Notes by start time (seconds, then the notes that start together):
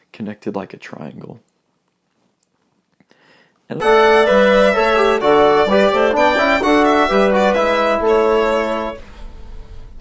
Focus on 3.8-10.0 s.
3.80 A3 A4 D5 F#5
4.26 G3 B4 E5
4.73 A3 A4 C#5
4.96 G4
5.20 D3 F#4 A4 D5
5.65 G3 G4 B4
5.92 A3 C5
6.11 B3 D4 D5 G5
6.36 C#4 E4
6.62 D4 F#4 A4 F#5
6.84 E5
7.08 G3 G4 B4
7.32 F#4 D5
7.54 G#3 E4 E5
8.00 A3 A4
8.07 C#5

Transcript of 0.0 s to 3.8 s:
interconnected like a triangle. And